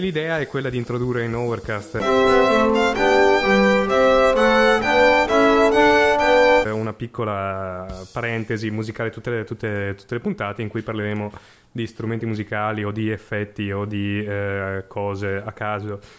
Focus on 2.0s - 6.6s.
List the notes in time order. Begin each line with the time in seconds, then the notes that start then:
2.00 C4 G4 E5
2.28 B3
2.48 A3 A4
2.74 F5
2.94 B3 D4 G4 G5
3.41 G3 G4 B4
3.88 C4 C5 E5
4.34 A3 A4 F#5
4.81 B3 D4 B4 G5
5.25 C#4 E4 A4 E5
5.71 D4 F#5
6.18 B3 B4 G5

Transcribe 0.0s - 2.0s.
l'idea è quella di introdurre in Overcast